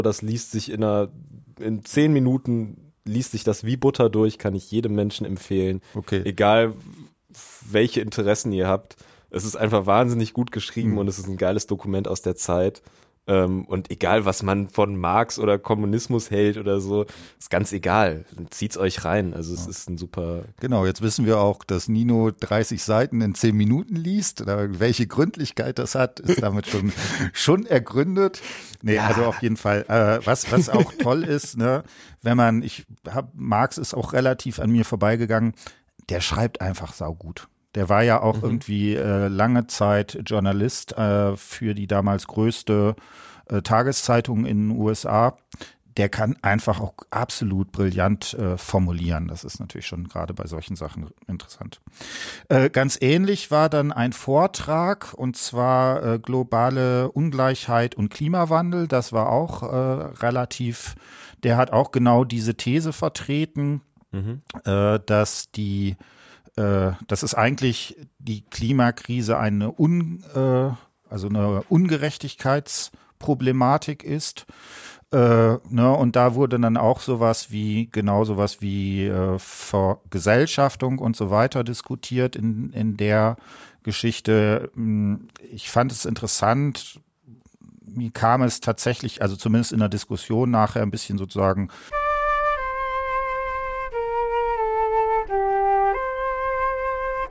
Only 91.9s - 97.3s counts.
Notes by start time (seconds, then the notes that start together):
91.91 D5
92.56 C5
93.92 A#4
94.57 A4
95.28 G4
95.93 C5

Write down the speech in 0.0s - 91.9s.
Das liest sich in einer in zehn Minuten liest sich das wie Butter durch, kann ich jedem Menschen empfehlen. Okay. Egal welche Interessen ihr habt. Es ist einfach wahnsinnig gut geschrieben mhm. und es ist ein geiles Dokument aus der Zeit. Ähm, und egal, was man von Marx oder Kommunismus hält oder so, ist ganz egal. Zieht's euch rein. Also es ja. ist ein super. Genau, jetzt wissen wir auch, dass Nino 30 Seiten in 10 Minuten liest. welche Gründlichkeit das hat, ist damit schon, schon ergründet. Nee, ja. also auf jeden Fall. Äh, was, was auch toll ist, ne, wenn man, ich hab, Marx ist auch relativ an mir vorbeigegangen der schreibt einfach saugut. Der war ja auch mhm. irgendwie äh, lange Zeit Journalist äh, für die damals größte äh, Tageszeitung in den USA. Der kann einfach auch absolut brillant äh, formulieren. Das ist natürlich schon gerade bei solchen Sachen interessant. Äh, ganz ähnlich war dann ein Vortrag und zwar äh, globale Ungleichheit und Klimawandel. Das war auch relativ, der hat auch genau diese These vertreten mhm. dass die, äh, dass es eigentlich die Klimakrise eine un, äh, also eine Ungerechtigkeitsproblematik ist. Äh, ne, und da wurde dann auch sowas wie, genau sowas wie äh, Vergesellschaftung und so weiter diskutiert in, in der Geschichte. Hm, ich fand es interessant, mir kam es tatsächlich, also zumindest in der Diskussion nachher ein bisschen sozusagen